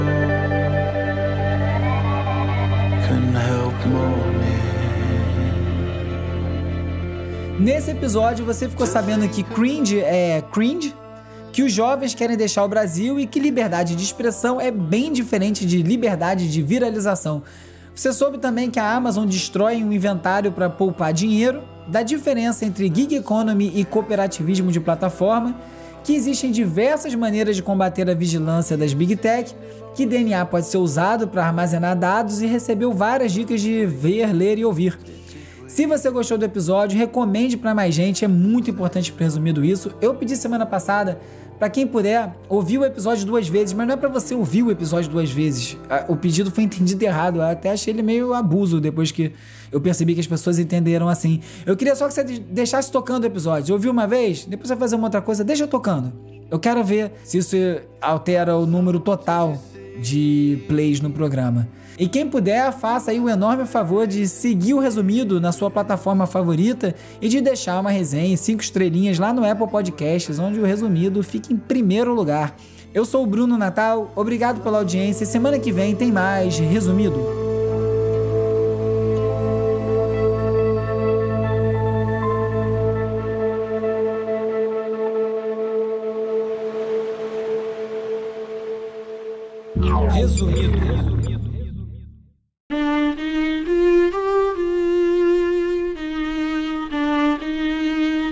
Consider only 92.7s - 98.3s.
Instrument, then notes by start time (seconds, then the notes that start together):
viola
92.70 D4
93.17 D#4
93.66 F4
94.11 G4
94.55 F4
95.95 D#4
96.91 D4
97.40 D#4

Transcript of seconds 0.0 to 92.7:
Nesse episódio você ficou sabendo que cringe é cringe, que os jovens querem deixar o Brasil e que liberdade de expressão é bem diferente de liberdade de viralização. Você soube também que a Amazon destrói um inventário para poupar dinheiro, da diferença entre gig economy e cooperativismo de plataforma, que existem diversas maneiras de combater a vigilância das big tech, que DNA pode ser usado para armazenar dados e recebeu várias dicas de ver, ler e ouvir. Se você gostou do episódio, recomende para mais gente, é muito importante resumido isso. Eu pedi semana passada para quem puder ouvir o episódio duas vezes, mas não é para você ouvir o episódio duas vezes. O pedido foi entendido errado, eu até achei ele meio abuso depois que eu percebi que as pessoas entenderam assim. Eu queria só que você deixasse tocando o episódio. Ouviu uma vez, depois você vai fazer uma outra coisa, deixa tocando. Eu quero ver se isso altera o número total de plays no programa. E quem puder, faça aí o enorme favor de seguir o resumido na sua plataforma favorita e de deixar uma resenha em cinco estrelinhas lá no Apple Podcasts, onde o resumido fica em primeiro lugar. Eu sou o Bruno Natal, obrigado pela audiência. Semana que vem tem mais resumido. Unidos.